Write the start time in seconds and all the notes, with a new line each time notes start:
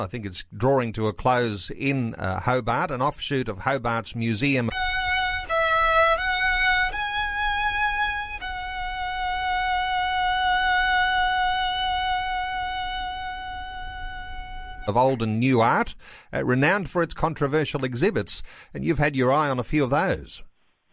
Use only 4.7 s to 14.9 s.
4.71 F#5
5.49 E5
6.17 F#5
6.92 G#5
8.40 F#5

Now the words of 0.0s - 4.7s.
I think it's drawing to a close in uh, Hobart, an offshoot of Hobart's Museum